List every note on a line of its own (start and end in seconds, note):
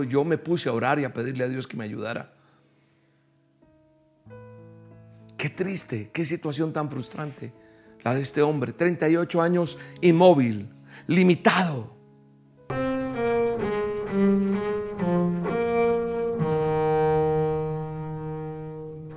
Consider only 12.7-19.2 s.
12.70 13.14 C4
13.14 13.60 A#3
13.62 14.08 G#3
14.09 14.53 G3
14.53 15.00 G#3
15.00 15.46 F3
15.49 16.40 A#3
16.40 19.17 D#3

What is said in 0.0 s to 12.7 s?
Yo me puse a orar y a pedirle a Dios que me ayudara. Qué triste, qué situación tan frustrante la de este hombre. 38 años inmóvil, limitado.